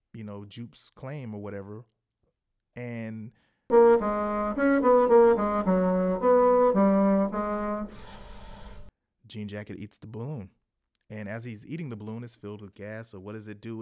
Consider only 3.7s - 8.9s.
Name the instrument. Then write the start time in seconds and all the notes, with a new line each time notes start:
bassoon
3.70 A#3
4.00 G#3
4.56 C#4
4.81 B3
5.08 A#3
5.36 G#3
5.65 F#3
6.19 B3
6.73 G3
7.31 G#3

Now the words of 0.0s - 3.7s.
you know, Jupe's claim or whatever. And